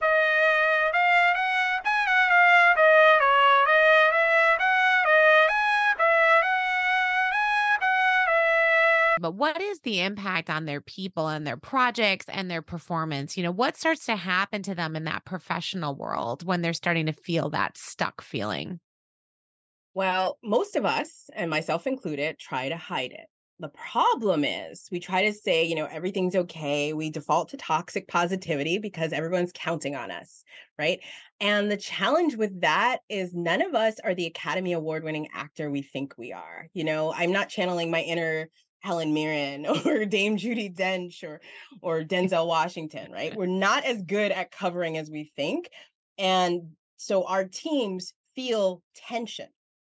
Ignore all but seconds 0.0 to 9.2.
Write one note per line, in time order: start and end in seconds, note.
0.01 0.92 D#5
0.92 1.34 F5
1.34 1.80 F#5
1.84 2.06 G#5
2.06 2.29 F#5
2.29 2.75 F5
2.75 3.20 D#5
3.20 3.66 C#5
3.66 4.11 D#5
4.11 4.57 E5
4.59 5.05 F#5
5.05 5.48 D#5
5.48 5.94 G#5
5.98 6.42 E5
6.42 7.32 F#5
7.32 7.77 G#5
7.80 8.26 F#5
8.26 9.17 E5